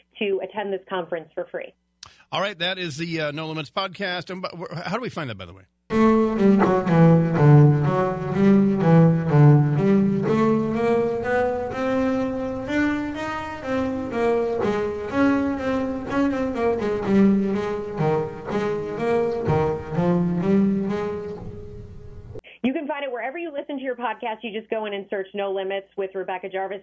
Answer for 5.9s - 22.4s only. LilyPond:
\new Staff \with { instrumentName = "double bass" } { \time 4/4 \tempo 4 = 124 a4 g8 fis8 e4 d4 | fis4 g4 e4 d4 | g4 a4 ais4 b4 | c'2 d'4 dis'4 |
c'4 ais4 gis4 cis'4 | c'4 cis'8 c'8 ais8 gis8 g4 | gis4 dis4 gis4 ais4 | dis4 f4 g4 gis4 | }